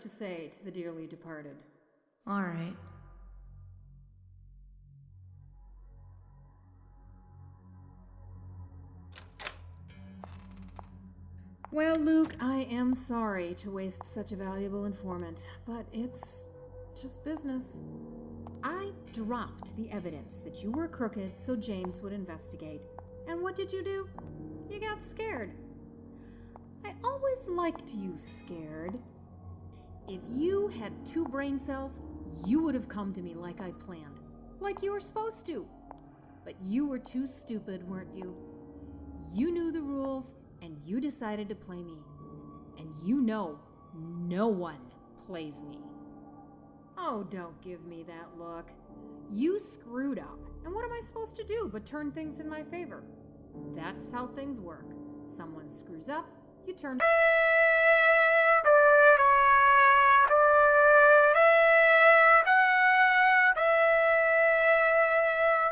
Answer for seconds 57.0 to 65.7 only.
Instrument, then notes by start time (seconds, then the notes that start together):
trumpet
57.00 E5
58.64 D5
59.17 C#5
60.29 D5
61.34 E5
62.45 F#5
63.56 E5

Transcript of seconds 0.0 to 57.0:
to say to the dearly departed. All right. Well, Luke, I am sorry to waste such a valuable informant, but it's just business. I dropped the evidence that you were crooked so James would investigate. And what did you do? You got scared. I always liked you scared. If you had two brain cells, you would have come to me like I planned, like you were supposed to. But you were too stupid, weren't you? You knew the rules and you decided to play me. And you know no one plays me. Oh, don't give me that look. You screwed up, and what am I supposed to do but turn things in my favor? That's how things work. Someone screws up, you turn